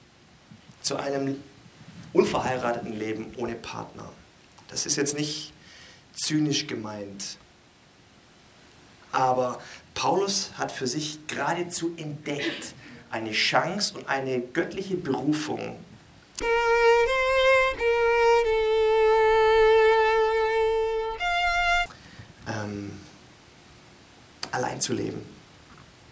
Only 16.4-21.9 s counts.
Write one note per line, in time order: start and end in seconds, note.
16.41 17.06 A#4
17.06 17.74 C5
17.78 18.44 A#4
18.44 21.17 A4
21.19 21.86 F5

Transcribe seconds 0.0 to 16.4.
zu einem unverheirateten Leben ohne Partner. Das ist jetzt nicht zynisch gemeint. Aber Paulus hat für sich geradezu entdeckt eine Chance und eine göttliche Berufung,